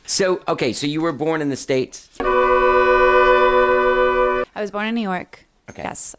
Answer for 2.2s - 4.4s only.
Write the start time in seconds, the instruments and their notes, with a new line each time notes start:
2.20 bassoon B3, clarinet F#4, oboe B4, flute D5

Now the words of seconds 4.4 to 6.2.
I was born in New York. Okay. Yes.